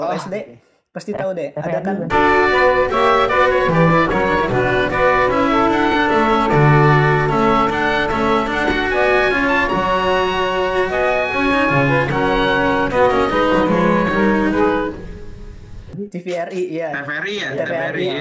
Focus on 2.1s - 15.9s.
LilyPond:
<<
  \new Staff \with { instrumentName = "oboe" } { \time 4/4 \tempo 4 = 150 d''2 e''4 d''8 cis''8 | d''4 cis''4 b'4 d''4 | e''4 fis''4 e''4 d''4~ | d''4 e''4 fis''4 e''4 |
fis''4 gis''4. a''8 ais''4~ | ais''2 gis''2~ | gis''4 fis''2 dis''4~ | dis''4 cis''2 b'4 | }
  \new Staff \with { instrumentName = "saxophone" } { \time 4/4 a'4 b'4 cis''4 b'4~ | b'4 ais'4 fis'4 b'4~ | b'8 a'2.~ a'8~ | a'1~ |
a'4 d''4 cis''2~ | cis''2 dis''4 cis''4~ | cis''8 b'8 ais'2 fis'4 | b'2 ais'4 gis'4 | }
  \new Staff \with { instrumentName = "cello" } { \time 4/4 fis'2 g'4 fis'4 | g'8 e'8 cis'8 d'16 e'16 d'4 fis'4 | e'4. d'4 cis'8 fis'4~ | fis'4 cis'4 d'4 cis'4 |
d'8 fis'4. f'4 fis'4~ | fis'2.~ fis'8 dis'8 | f'4 cis'2 b8 cis'8 | dis'4 gis4 dis'2 | }
  \new Staff \with { instrumentName = "double bass" } { \time 4/4 d'4 b4 ais4 b4 | e4 fis4 b,4 b4 | cis'4 d'4 a4 d4~ | d4 a4 d'4 a4 |
d'4 b4 cis'4 fis4~ | fis2 b4 cis'4 | cis4 fis2 b8 ais8 | gis8 fis8 f4 g4 gis4 | }
>>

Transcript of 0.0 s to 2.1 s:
Oh, SD pasti tahu deh TVRI ada kan?